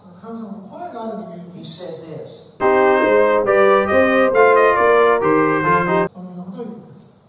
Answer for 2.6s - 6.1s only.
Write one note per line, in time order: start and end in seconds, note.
2.60 3.05 C4
2.60 3.45 D#4
2.60 3.01 G4
2.60 3.44 C5
3.01 3.45 G#3
3.01 3.45 C5
3.45 3.88 G3
3.45 4.32 G4
3.45 3.88 B4
3.45 3.86 D5
3.86 4.32 C4
3.86 4.76 C5
3.86 4.30 D#5
4.32 4.76 A3
4.32 5.20 F4
4.32 4.55 F5
4.55 4.76 D#5
4.76 5.22 A#3
4.76 5.63 A#4
4.76 5.19 D5
5.20 5.65 D#3
5.20 5.64 G4
5.20 6.07 C5
5.63 6.07 F3
5.63 5.86 F4
5.63 5.85 A4
5.87 6.07 D#4
5.87 6.07 G4